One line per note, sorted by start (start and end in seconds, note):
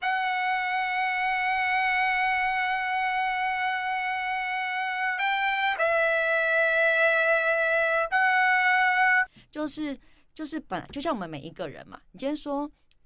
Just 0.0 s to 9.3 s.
0.02 5.18 F#5
5.18 5.76 G5
5.78 8.09 E5
8.10 9.26 F#5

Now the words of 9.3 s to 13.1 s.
就是。就是本来就像我们每一个人嘛，你今天说